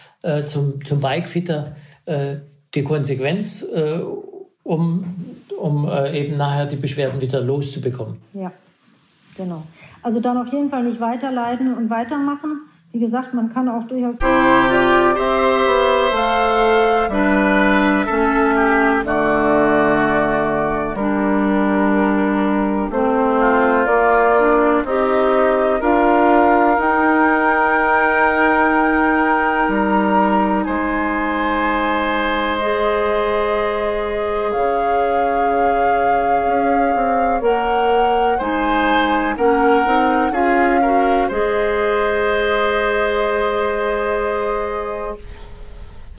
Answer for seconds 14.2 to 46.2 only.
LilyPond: <<
  \new Staff \with { instrumentName = "flute" } { \time 4/4 \tempo 4 = 62 c''8 d''8 e''4 f''4 e''4~ | e''4 d''2 ais'4~ | ais'4 c''4 d''4 dis''4 | f''4 g''2. |
ais''4 gis''2 dis''4~ | dis''4 f''2. | fis''4 gis''4 fis''4 f''4 | dis''1 | }
  \new Staff \with { instrumentName = "oboe" } { \time 4/4 g'4 c''2 b'4 | a'8 g'8 fis'2 g'4~ | g'4. f'4. dis'4 | ais'1~ |
ais'4 c''2.~ | c''4 cis''2.~ | cis''4 c''4 ais'4 gis'8 ais'8 | c''1 | }
  \new Staff \with { instrumentName = "clarinet" } { \time 4/4 e'8 f'8 g'4 a'4 d'4 | cis'4 a2 d'4~ | d'4 c'4 ais8 d'8 g'4 | f'4 dis'2.~ |
dis'2. gis'4~ | gis'1 | ais'4 dis'4 cis'8 dis'8 f'8 fis'8 | gis'1 | }
  \new Staff \with { instrumentName = "bassoon" } { \time 4/4 c4 c'8 b8 a4 g4 | a4 d2 g4~ | g4 a4 ais4 c'4 | d'4 dis'2. |
g4 gis2.~ | gis4 cis2 cis'8 c'8 | ais4 gis4 ais8 c'8 cis'4 | gis1 | }
>>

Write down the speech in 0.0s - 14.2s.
äh, zum, zum Bikefitter äh, die Konsequenz, äh, um, um eben nachher die Beschwerden wieder loszubekommen. Ja, genau. Also dann auf jeden Fall nicht weiterleiden und weitermachen wie gesagt, man kann auch durchaus